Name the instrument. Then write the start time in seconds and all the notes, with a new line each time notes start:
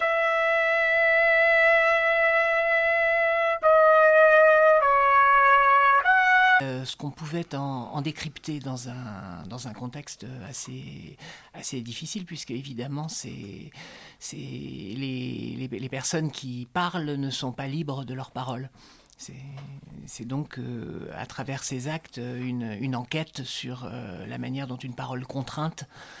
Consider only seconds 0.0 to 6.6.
trumpet
0.00 E5
3.62 D#5
4.81 C#5
6.04 F#5